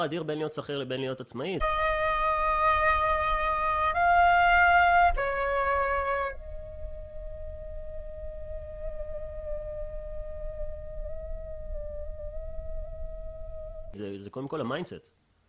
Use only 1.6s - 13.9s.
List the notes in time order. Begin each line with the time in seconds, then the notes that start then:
1.60 D#5
3.94 F5
5.16 C#5
6.32 D#5